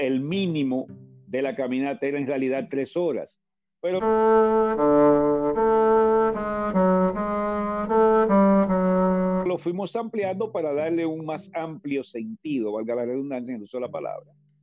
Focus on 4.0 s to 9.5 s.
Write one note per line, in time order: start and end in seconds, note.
4.00 4.76 A3
4.76 5.54 D3
5.54 6.32 A3
6.34 6.73 G#3
6.73 7.12 F#3
7.14 7.87 G#3
7.87 8.26 A3
8.28 8.66 G3
8.68 9.45 F#3